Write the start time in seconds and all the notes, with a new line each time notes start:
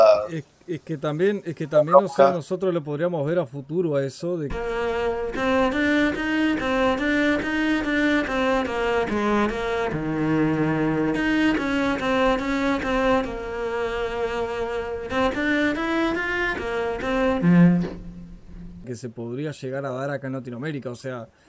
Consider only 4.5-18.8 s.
4.50 A#3
5.35 C4
5.72 D4
6.15 D#4
6.59 C4
6.98 D4
7.42 D#4
7.84 D4
8.27 C4
8.65 A#3
9.09 G#3
9.49 A#3
9.92 D#3
11.15 D#4
11.57 C#4
11.99 C4
12.39 C#4
12.82 C4
13.24 A#3
15.10 C4
15.34 D4
15.75 E4
16.15 F4
16.58 A#3
17.01 C4
17.41 F3